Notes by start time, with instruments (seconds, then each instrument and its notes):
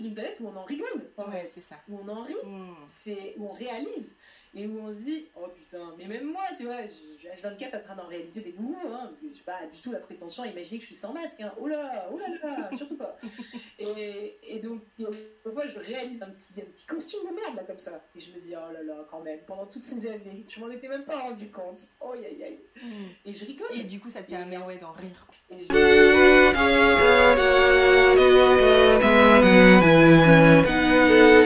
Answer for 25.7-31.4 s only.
25.70 cello D4, viola F#4, violin A4 F#5
26.13 violin B4
26.54 cello C#4, viola G#4, violin C#5 F5
27.00 cello B3
27.36 cello A#3, viola F#4, violin F#5
28.16 cello B3, violin B4 D#5
28.59 cello A3
29.00 cello G#3, viola B3, violin E5
29.42 cello F#3, violin F#5
29.80 cello E3, viola E4, violin G#5
30.24 viola C#4
30.65 cello B3, viola D#4, violin F#5
31.08 violin A4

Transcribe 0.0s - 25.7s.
d'une planète où on en rigole. Ouais, c'est ça. Où on en rit, mmh. c'est où on réalise et où on se dit oh putain mais même moi tu vois je, suis H24 en train d'en réaliser des nouveaux hein, parce que j'ai pas du tout la prétention à imaginer que je suis sans masque hein. oh là oh là là surtout pas. Et, et donc fois je réalise un petit, un petit costume de merde là comme ça. Et je me dis oh là là quand même pendant toutes ces années je m'en étais même pas rendu compte. Oh aïe aïe. Mm. et je rigole. Et du coup ça te permet ouais, d'en rire et je